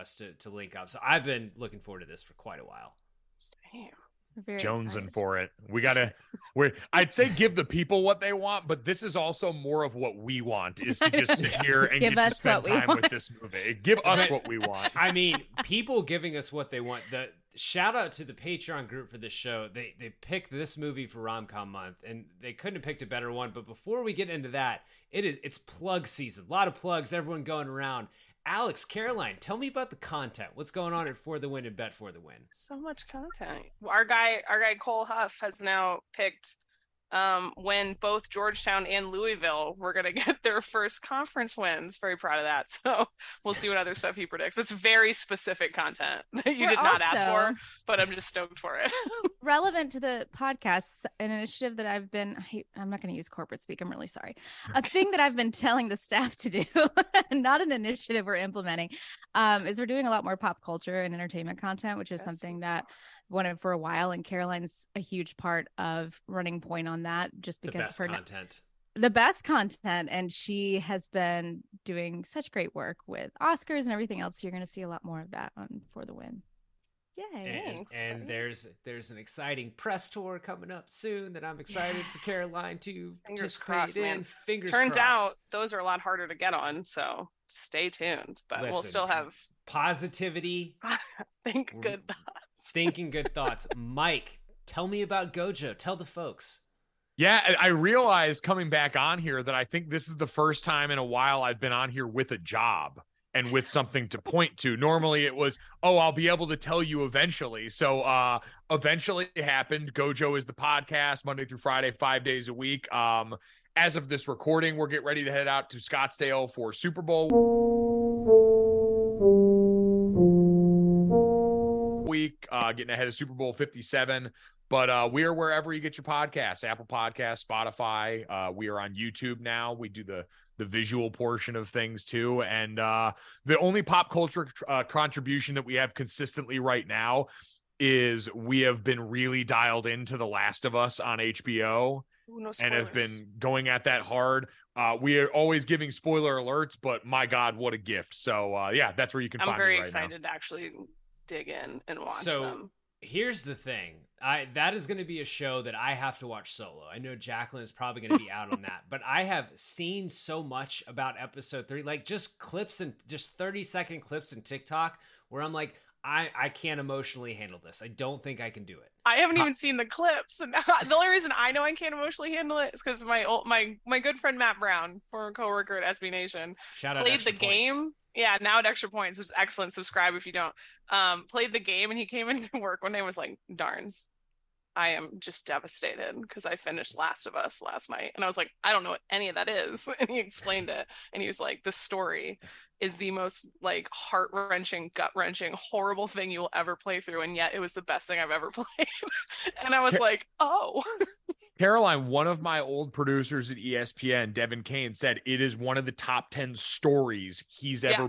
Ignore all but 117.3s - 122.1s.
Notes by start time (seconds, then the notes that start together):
117.30 A#3
118.25 A3
119.20 G3
120.15 F3
121.09 A#3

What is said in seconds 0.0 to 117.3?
us to to link up. So I've been looking forward to this for quite a while. Same. Very Jonesing excited. for it. We gotta. We're. I'd say give the people what they want, but this is also more of what we want: is to just sit here and Give get to us spend what we time with this movie. Give us what we want. I mean, people giving us what they want. The shout out to the Patreon group for this show. They they picked this movie for rom com month, and they couldn't have picked a better one. But before we get into that, it is it's plug season. A lot of plugs. Everyone going around. Alex, Caroline, tell me about the content. What's going on at For the Win and Bet for the Win? So much content. Our guy, our guy Cole Huff has now picked um, when both Georgetown and Louisville were going to get their first conference wins. Very proud of that. So we'll see what other stuff he predicts. It's very specific content that you We're did not ask for, but I'm just stoked for it. relevant to the podcast an initiative that i've been I hate, i'm not going to use corporate speak i'm really sorry a thing that i've been telling the staff to do not an initiative we're implementing um, is we're doing a lot more pop culture and entertainment content which is Yes. something that wanted for a while and caroline's a huge part of running point on that just The because best of her content. the best content and she has been doing such great work with oscars and everything else so you're going to see a lot more of that on for the win yay And, Thanks, and buddy. there's there's an exciting press tour coming up soon that I'm excited for Caroline to Fingers participate crossed, in. man. Fingers Turns crossed. out those are a lot harder to get on. So stay tuned, but we'll still have positivity, think good thoughts. Thinking good thoughts. Mike, tell me about Gojo. Tell the folks. Yeah, I realized coming back on here that I think this is the first time in a while I've been on here with a job and with something to point to. Normally it was, oh, I'll be able to tell you eventually. So uh eventually it happened. Gojo is the podcast Monday through Friday, 5 days a week. Um as of this recording, we're getting ready to head out to Scottsdale for Super Bowl